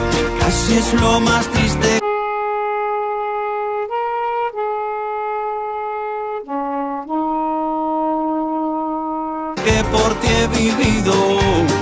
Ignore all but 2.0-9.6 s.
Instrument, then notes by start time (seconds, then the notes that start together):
saxophone
2.00 G#4
3.88 A#4
4.52 G#4
6.43 C#4
7.05 D#4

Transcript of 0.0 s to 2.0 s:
Casi es lo más triste